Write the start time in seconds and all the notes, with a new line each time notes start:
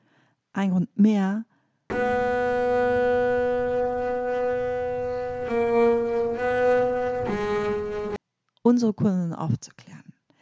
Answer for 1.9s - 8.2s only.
1.90 B3
5.48 A#3
6.37 B3
7.27 G#3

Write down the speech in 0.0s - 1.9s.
Ein Grund mehr,